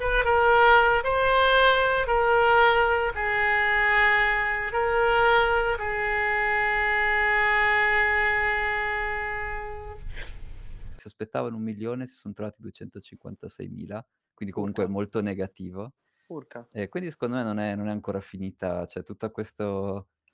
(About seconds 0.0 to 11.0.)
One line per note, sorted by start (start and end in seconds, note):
0.00 0.24 B4
0.24 1.03 A#4
1.04 2.07 C5
2.07 3.12 A#4
3.15 4.72 G#4
4.72 5.78 A#4
5.78 9.99 G#4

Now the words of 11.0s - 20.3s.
si aspettavano 1.000.000 si son trovati 256.000, quindi comunque Urca. molto negativo. Urca. E quindi secondo me non è non è ancora finita, cioè tutta questo